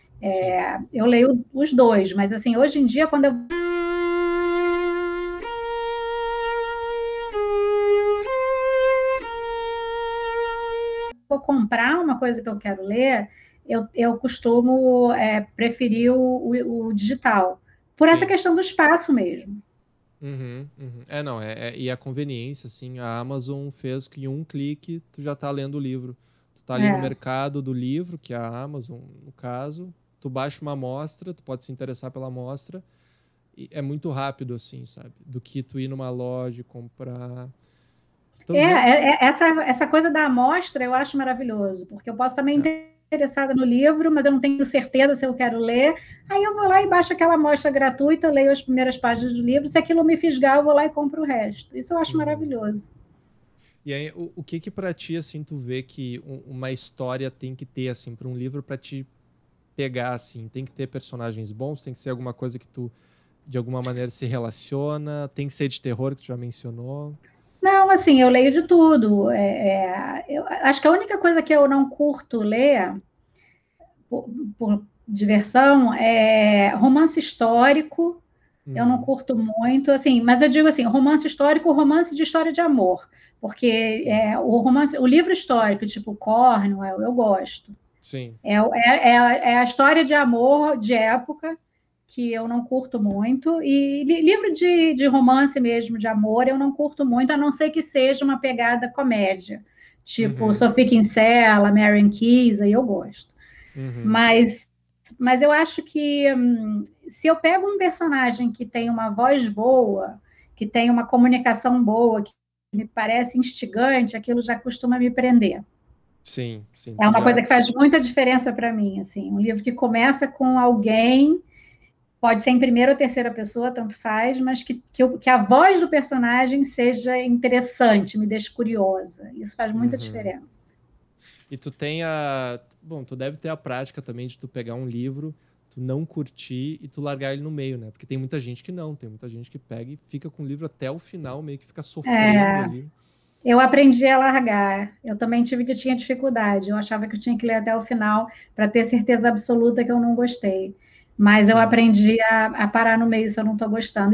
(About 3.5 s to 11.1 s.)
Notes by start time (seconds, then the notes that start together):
3.50 F4
5.42 A#4
7.32 G#4
8.25 C5
9.21 A#4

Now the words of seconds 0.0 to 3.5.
É, eu leio os dois, mas assim, hoje em dia, quando eu